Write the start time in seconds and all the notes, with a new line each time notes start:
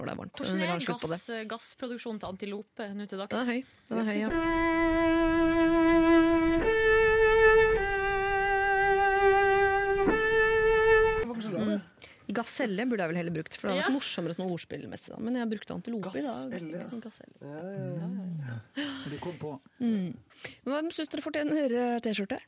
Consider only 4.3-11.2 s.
4.30 E4
6.62 A4
7.76 G4
10.10 A4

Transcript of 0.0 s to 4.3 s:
når det er varmt. Hvordan er gass, gassproduksjonen til antilope nå til dags? Den er høy. Den er høy ja.